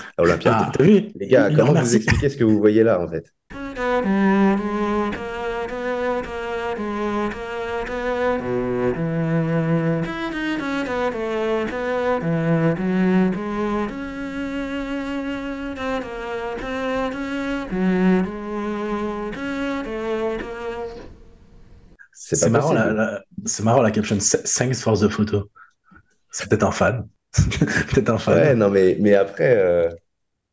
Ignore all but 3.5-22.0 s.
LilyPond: \new Staff \with { instrumentName = "cello" } { \time 4/4 \tempo 4 = 110 cis'8 b8 g4 gis4 ais4 | b4 ais4 gis4 ais4 | b4 b,4 e2 | e'8 dis'8 cis'8 b8 a4 b4 |
e4 fis4 gis4 cis'4~ | cis'2~ cis'8 c'8 ais4 | c'4 cis'4 fis4 gis4~ | gis4 cis'4 a4 ais4 | }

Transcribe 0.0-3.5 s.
à Olympia. Ah, les gars, comment vous expliquez ce que vous voyez là, en fait?